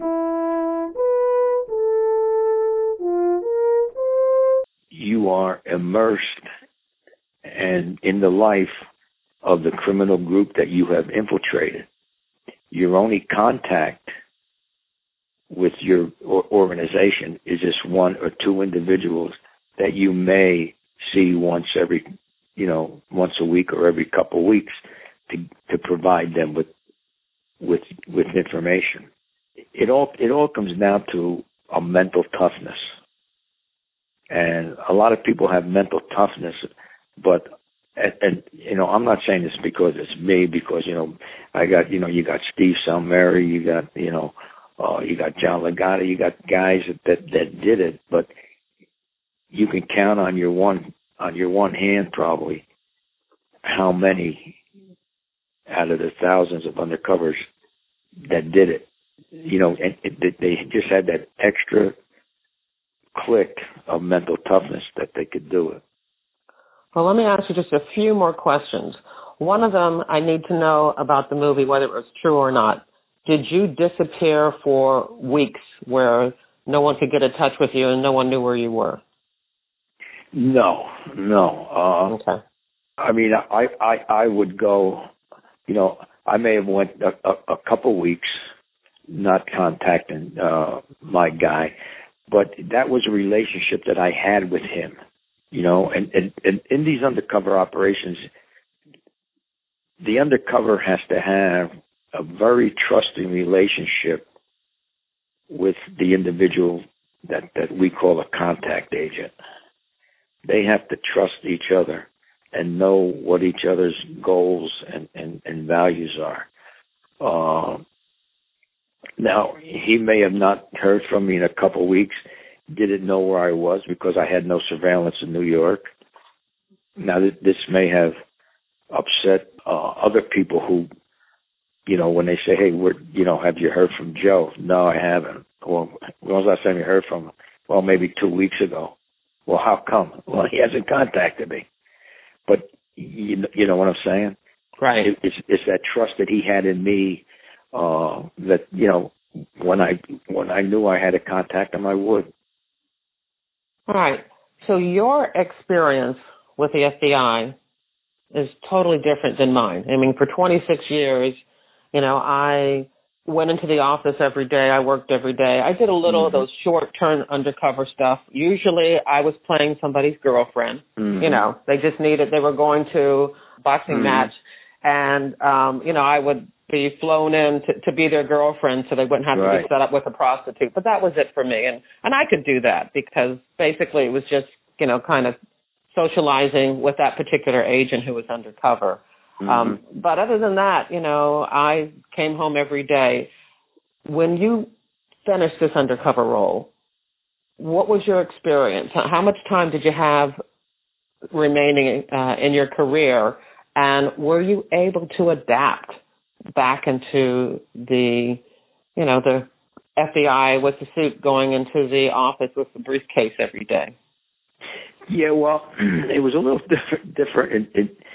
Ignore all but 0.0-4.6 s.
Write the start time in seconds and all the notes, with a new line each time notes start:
0.00 E4
0.95 B4
1.68 A4
2.99 F4
3.42 A#4
3.95 C5